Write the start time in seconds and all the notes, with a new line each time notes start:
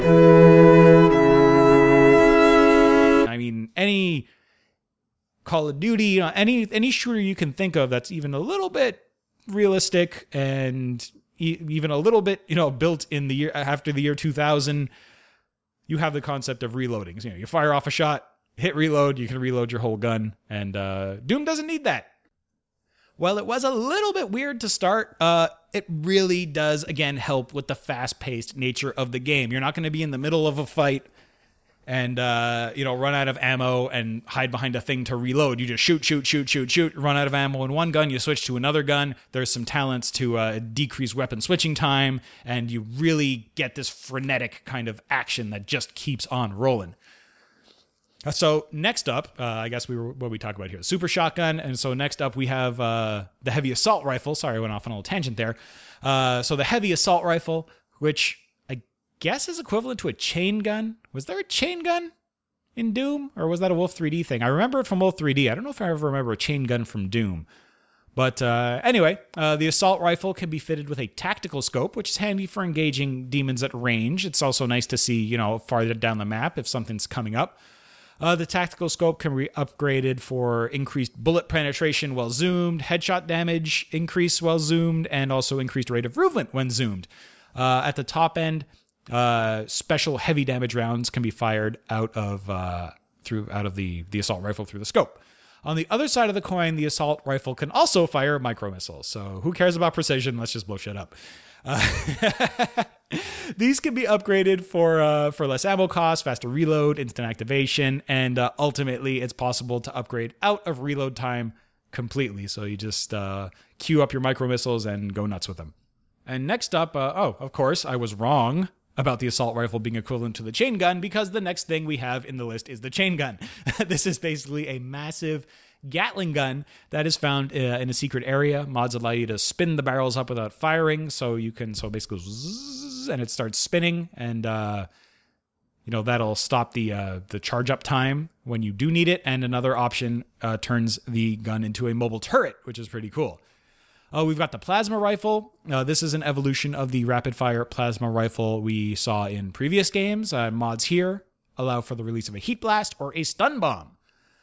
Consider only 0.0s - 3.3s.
0.00 E3 E4 G#4 B4
1.09 C#3 E5
2.18 C#4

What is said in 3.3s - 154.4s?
I mean, any Call of Duty, you know, any any shooter you can think of that's even a little bit realistic and even a little bit, you know, built in the year after the year 2000 you have the concept of reloading. So, you know, you fire off a shot, hit reload, you can reload your whole gun, and uh, Doom doesn't need that. Well, it was a little bit weird to start, uh, it really does again help with the fast-paced nature of the game. You're not going to be in the middle of a fight and uh, you know run out of ammo and hide behind a thing to reload. You just shoot, shoot, shoot, shoot, shoot. Run out of ammo in one gun, you switch to another gun. There's some talents to uh, decrease weapon switching time, and you really get this frenetic kind of action that just keeps on rolling. Uh, So next up, uh, I guess we were what we talk about here, super shotgun, and so next up we have uh, the heavy assault rifle. Sorry, I went off on a little tangent there. Uh, so the heavy assault rifle, which guess is equivalent to a chain gun. Was there a chain gun in Doom, or was that a Wolf 3D thing? I remember it from Wolf 3D. I don't know if I ever remember a chain gun from Doom. But uh, anyway, uh, the assault rifle can be fitted with a tactical scope, which is handy for engaging demons at range. It's also nice to see, you know, farther down the map if something's coming up. Uh, the tactical scope can be upgraded for increased bullet penetration while zoomed, headshot damage increase while zoomed, and also increased rate of movement when zoomed. Uh, at the top end, uh, special heavy damage rounds can be fired out of uh, through out of the the assault rifle through the scope. On the other side of the coin, the assault rifle can also fire micro missiles. So who cares about precision? Let's just blow shit up. Uh, these can be upgraded for uh, for less ammo cost, faster reload, instant activation, and uh, ultimately, it's possible to upgrade out of reload time completely. So you just uh, queue up your micro missiles and go nuts with them. And next up, uh, oh, of course, I was wrong about the assault rifle being equivalent to the chain gun because the next thing we have in the list is the chain gun. this is basically a massive Gatling gun that is found uh, in a secret area. Mods allow you to spin the barrels up without firing, so you can so basically zzz, and it starts spinning, and uh, you know that'll stop the uh, the charge up time when you do need it. And another option uh, turns the gun into a mobile turret, which is pretty cool. Uh, we've got the plasma rifle. Uh, this is an evolution of the rapid fire plasma rifle we saw in previous games. Uh, mods here allow for the release of a heat blast or a stun bomb.